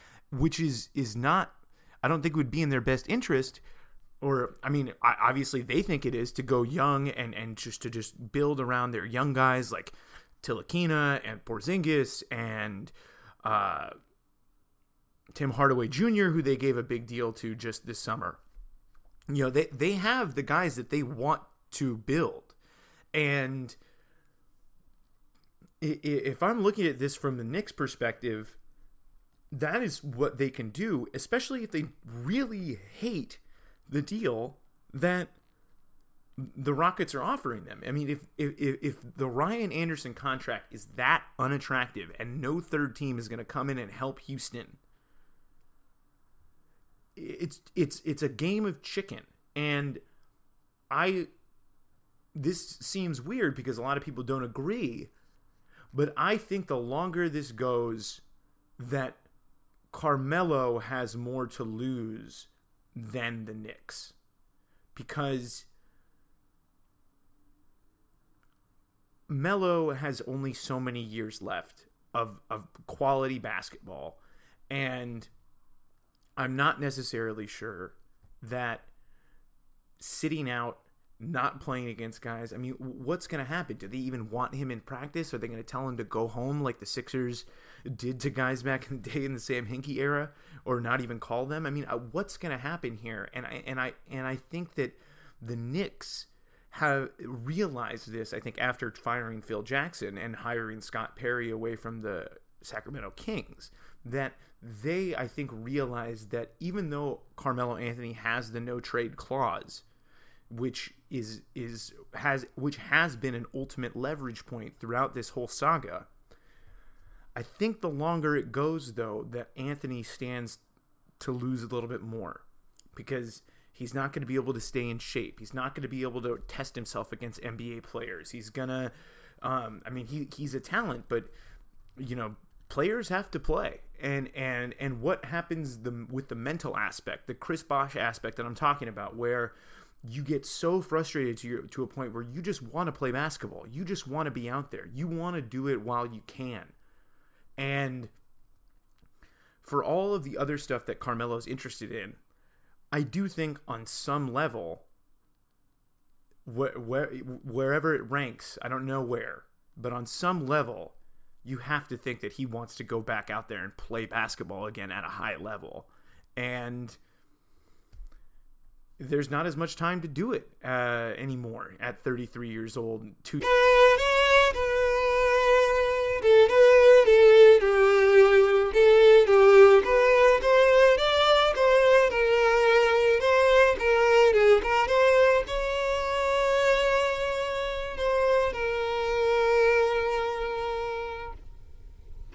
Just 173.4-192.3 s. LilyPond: \new Staff \with { instrumentName = "violin" } { \time 4/4 \tempo 4 = 107 b'4 cis''4 b'2~ | b'4 a'8 b'4 a'4 g'8~ | g'4. a'4 g'4 b'8~ | b'8 c''4 d''4 c''4 ais'8~ |
ais'4. c''4 ais'4 gis'8 | ais'8 c''4 cis''2~ cis''8~ | cis''2 c''4 ais'4~ | ais'1 | }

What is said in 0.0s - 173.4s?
which is is not I don't think would be in their best interest. Or I mean, obviously they think it is to go young and and just to just build around their young guys like Ntilikina and Porzingis and uh, Tim Hardaway Jr., who they gave a big deal to just this summer. You know, they, they have the guys that they want to build. And if I'm looking at this from the Knicks perspective, that is what they can do, especially if they really hate the deal that the Rockets are offering them. I mean, if if if the Ryan Anderson contract is that unattractive and no third team is going to come in and help Houston it's it's it's a game of chicken and i this seems weird because a lot of people don't agree but i think the longer this goes that carmelo has more to lose than the Knicks. Because Melo has only so many years left of of quality basketball and I'm not necessarily sure that sitting out, not playing against guys. I mean, what's going to happen? Do they even want him in practice? Are they going to tell him to go home like the Sixers did to guys back in the day in the Sam Hinkie era, or not even call them? I mean, uh, what's going to happen here? And I and I and I think that the Knicks have realized this. I think after firing Phil Jackson and hiring Scott Perry away from the Sacramento Kings that they, I think, realized that even though Carmelo Anthony has the no trade clause, which is is has which has been an ultimate leverage point throughout this whole saga. I think the longer it goes, though, that Anthony stands to lose a little bit more because he's not going to be able to stay in shape. He's not going to be able to test himself against NBA players. He's gonna, um, I mean, he he's a talent, but you know, players have to play and and and what happens the, with the mental aspect the chris bosh aspect that i'm talking about where you get so frustrated to your, to a point where you just want to play basketball. You just want to be out there. You want to do it while you can. And for all of the other stuff that Carmelo's interested in, I do think on some level, where, where, wherever it ranks, I don't know where, but on some level, you have to think that he wants to go back out there and play basketball again at a high level. And there's not as much time to do it uh, anymore at 33 years old, two